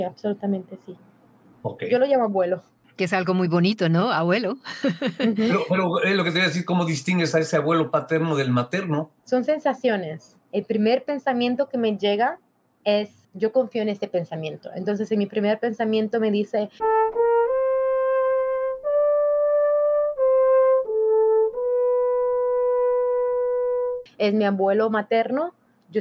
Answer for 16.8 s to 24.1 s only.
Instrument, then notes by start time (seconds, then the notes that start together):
horn
16.80 A4
17.15 A#4
17.46 C5
18.83 D5
20.16 C5
20.84 A4
21.53 B4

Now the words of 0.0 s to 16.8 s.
absolutamente sí. Okay. Yo lo llamo abuelo que es algo muy bonito, ¿no? Abuelo. pero, es lo que te voy a decir, ¿cómo distingues a ese abuelo paterno del materno? Son sensaciones. El primer pensamiento que me llega es, yo confío en este pensamiento. Entonces, si mi primer pensamiento me dice,